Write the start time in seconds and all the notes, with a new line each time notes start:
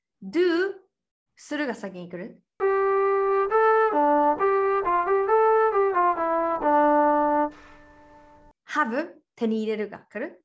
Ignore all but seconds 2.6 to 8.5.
2.60 G4
3.49 A4
3.92 D4
4.39 G4
4.84 F4
5.06 G4
5.27 A4
5.72 G4
5.94 F4
6.16 E4
6.62 D4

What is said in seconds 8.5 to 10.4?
have 手に入れるが来る。